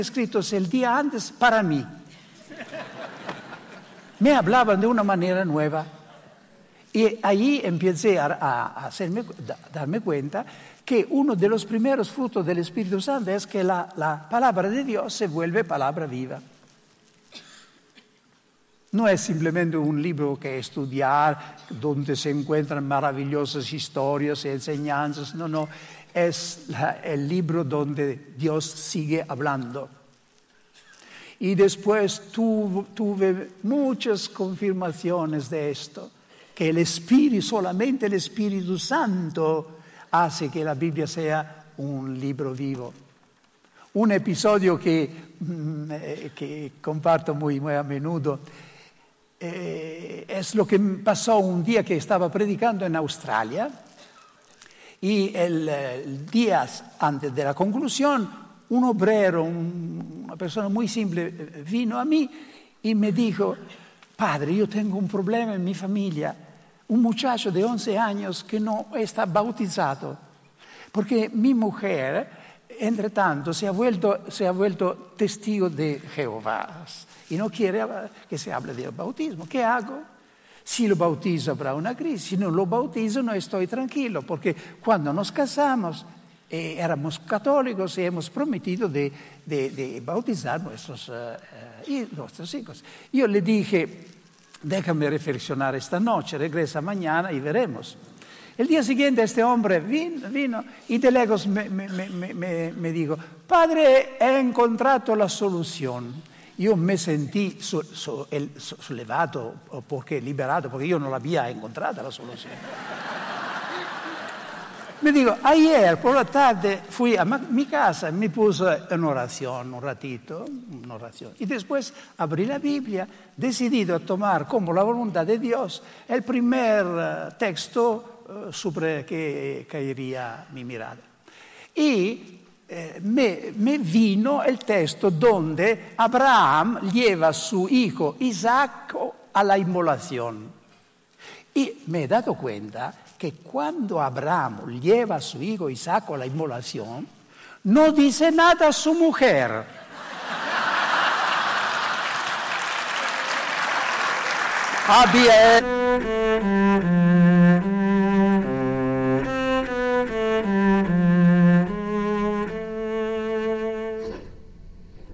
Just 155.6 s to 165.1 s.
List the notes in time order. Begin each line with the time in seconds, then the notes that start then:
155.60 B3
156.02 A3
156.41 G3
156.82 F3
157.61 G3
158.43 C3
159.25 C4
159.66 B3
160.08 A3
160.44 G3
160.87 F3
161.66 G#3
162.48 A3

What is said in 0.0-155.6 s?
escritos el día antes para mí. Me hablaban de una manera nueva. Y allí empecé a, darme cuenta que uno de los primeros frutos del Espíritu Santo es que la palabra de Dios se vuelve palabra viva. No es simplemente un libro que estudiar, donde se encuentran maravillosas historias y enseñanzas, no, no, es el libro donde Dios sigue hablando. Y después tuve muchas confirmaciones de esto, que el Espíritu, solamente el Espíritu Santo hace que la Biblia sea un libro vivo. Un episodio que, mm, eh, que comparto muy a menudo eh, es lo que pasó un día que estaba predicando en Australia y el, el día antes de la conclusión un obrero, un, una persona muy simple, eh, vino a mí y me dijo, padre, yo tengo un problema en mi familia, un muchacho de 11 años que no está bautizado, porque mi mujer, entre tanto, se ha vuelto, testigo de Jehová. Y no quiere que se hable del bautismo. ¿Qué hago? Si lo bautizo habrá una crisis, si no lo bautizo no estoy tranquilo, porque cuando nos casamos eh, éramos católicos y hemos prometido de, de, de bautizar nuestros, uh, nuestros hijos. Yo le dije, déjame reflexionar esta noche, regresa mañana y veremos. El día siguiente este hombre vino, y de lejos me, me, me, me dijo, padre, he encontrado la solución io mi sentì su, el, sollevato perché liberato perché io non l'aveva incontrata la soluzione. Mi dico, ayer por la tarde fui a mi casa, mi puse una oración, un ratito, una oración. Y después abrí la Biblia, decidido a tomar como la voluntad de Dios el primer eh, texto uh, sobre que caería mi mirada. Y eh, me, vino el texto donde Abraham lleva su hijo Isaac a la inmolación. Y me he dado cuenta que cuando Abraham lleva a su hijo Isaac a la inmolación, no dice nada a su mujer. Había